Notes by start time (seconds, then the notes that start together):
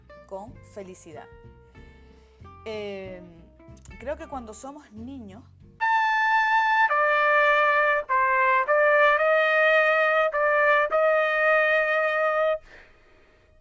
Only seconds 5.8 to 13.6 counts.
5.80 A5
6.89 D5
8.08 C5
8.67 D5
9.18 D#5
10.32 D5
10.90 D#5